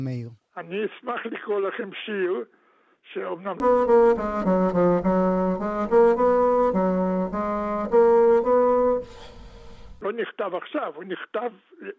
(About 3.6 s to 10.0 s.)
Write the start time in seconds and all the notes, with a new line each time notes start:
3.60 B3
3.86 A#3
4.17 G#3
4.44 F#3
4.72 F3
5.03 F#3
5.59 G#3
5.90 A#3
6.15 B3
6.72 F#3
7.31 G#3
7.90 A#3
8.43 B3